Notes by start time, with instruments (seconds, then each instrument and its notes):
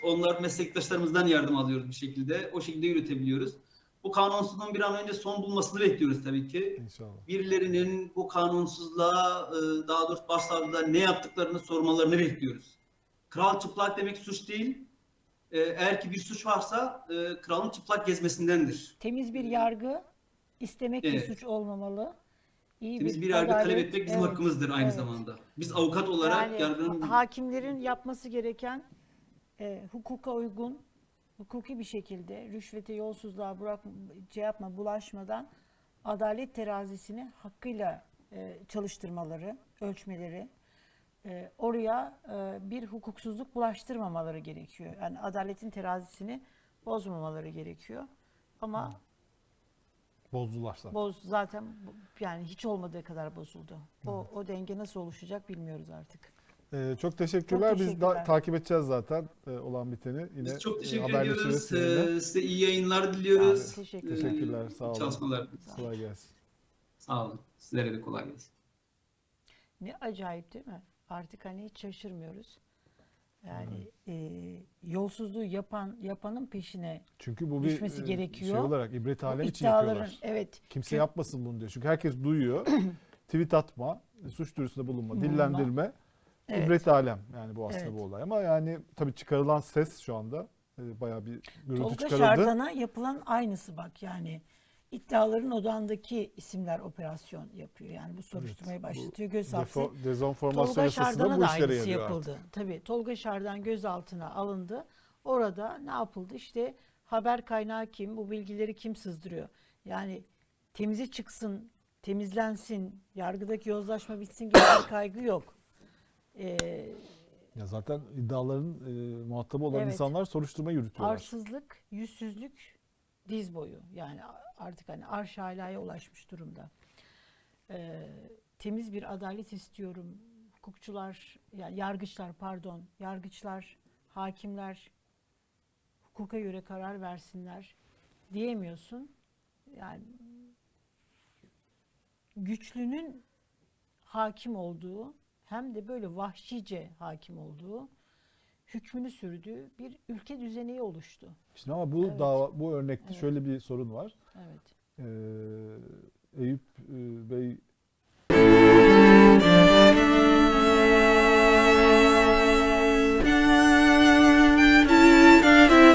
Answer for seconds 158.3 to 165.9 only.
158.30 cello A2, viola C#4, violin E4 A4
158.85 cello G3
159.39 cello F3, viola D4, violin A4 D5
159.67 cello G3
159.92 cello A3, violin E5
160.51 viola C#4
163.23 cello D4, viola D4, violin F#5
164.56 violin G5
164.85 cello C#4, viola E4, violin A5
165.41 cello D4, viola D4, violin F5
165.68 cello C4, viola E4, violin E5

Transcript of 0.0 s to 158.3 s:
Onlar meslektaşlarımızdan yardım alıyoruz bir şekilde. O şekilde yürütebiliyoruz. Bu kanunsuzluğun bir an önce son bulmasını bekliyoruz tabii ki. İnşallah. Birilerinin bu kanunsuzluğa, e, daha doğrusu başsavcılığa ne yaptıklarını sormalarını bekliyoruz. Kral çıplak demek suç değil. E, Eğer ki bir suç varsa e, kralın çıplak gezmesindendir. Temiz bir yargı istemek Evet. suç olmamalı. İyi Temiz bir yargı adalet- talep etmek bizim evet, hakkımızdır aynı evet. zamanda. Biz avukat olarak Yani yargının hakimlerin yapması gereken e, hukuka uygun, hukuki bir şekilde rüşvete, yolsuzluğa bırak, şey yapma, bulaşmadan adalet terazisini hakkıyla e, çalıştırmaları, ölçmeleri. E, oraya e, bir hukuksuzluk bulaştırmamaları gerekiyor. Yani adaletin terazisini bozmamaları gerekiyor. Ama Bozdular zaten. boz zaten bu- yani hiç olmadığı kadar bozuldu. O o denge nasıl oluşacak bilmiyoruz artık. Ee, çok teşekkürler. Çok Biz teşekkürler. da takip edeceğiz zaten e, olan biteni. Yine Biz çok e, teşekkür haberleşiriz ediyoruz. sizinle. Ee, size iyi yayınlar diliyoruz. Teşekkür Ee, Teşekkürler, sağ olun. Çalışmalar. Kolay gelsin. Sağ olun. Sizlere de kolay gelsin. Ne acayip değil mi? Artık hani hiç şaşırmıyoruz. Yani e, yolsuzluğu yapan yapanın peşine Çünkü bu bir Düşmesi e, gerekiyor. şey olarak ibret alem için yapıyorlar. evet Kimse çünkü- yapmasın bunu diyor. Çünkü herkes duyuyor. Tweet atma, suç duyurusunda bulunma, Bulunma. dillendirme. Evet. İbret alem yani bu aslında Evet. bu olay. Ama yani tabii çıkarılan ses şu anda e, bayağı bir gürültü Tolga çıkarıldı. Şardan'a yapılan aynısı bak yani iddiaların odağındaki isimler operasyon yapıyor. Yani bu soruşturmayı bu başlatıyor. Göz hapsi. Tolga Şardan'a bu da aynısı yapıldı. artık. Tabii Tolga Şardan gözaltına alındı. Orada ne yapıldı? İşte haber kaynağı kim? Bu bilgileri kim sızdırıyor? Yani temize çıksın, temizlensin, yargıdaki yozlaşma bitsin gibi bir kaygı yok. Ee, Ya zaten iddiaların e, muhatabı olan Evet. insanlar soruşturma yürütüyorlar. arsızlık, yüzsüzlük diz boyu. Yani artık hani arş alaya ulaşmış durumda. Ee, temiz bir adalet istiyorum. Hukukçular, yani yargıçlar pardon, yargıçlar, hakimler hukuka göre karar versinler diyemiyorsun. Yani güçlünün hakim olduğu hem de böyle vahşice hakim olduğu hükmünü sürdüğü bir ülke düzeni oluştu. Şimdi ama bu Evet. dava bu örnekte Evet. şöyle bir sorun var. Evet. Ee, Eyüp e, Bey